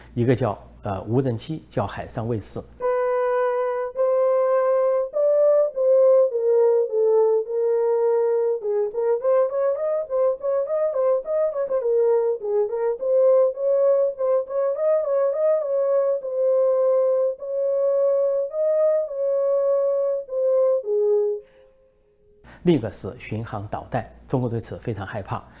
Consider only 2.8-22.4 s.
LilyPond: \new Staff \with { instrumentName = "horn" } { \time 4/4 \tempo 4 = 103 b'2 c''2 | d''4 c''4 ais'4 a'4 | ais'2 gis'8 ais'8 c''8 cis''8 | dis''8 c''8 cis''8 dis''8 c''8 dis''8 cis''16 c''16 ais'8~ |
ais'8 gis'8 ais'8 c''4 cis''4 c''8 | cis''8 dis''8 cis''8 dis''8 cis''4 c''4~ | c''4 cis''2 dis''4 | cis''2 c''4 gis'4 | }